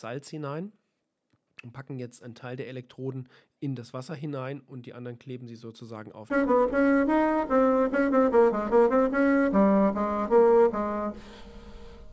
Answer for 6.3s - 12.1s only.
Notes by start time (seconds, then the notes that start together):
6.30 C#4
6.46 B3
6.71 C#4
7.06 D#4
7.49 C4
7.92 C#4
8.11 C4
8.31 A#3
8.51 G#3
8.70 A#3
8.89 C4
9.11 C#4
9.52 G3
9.94 G#3
10.29 A#3
10.72 G#3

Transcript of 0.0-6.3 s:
Salz hinein und packen jetzt einen Teil der Elektroden in das Wasser hinein und die anderen kleben sie sozusagen auf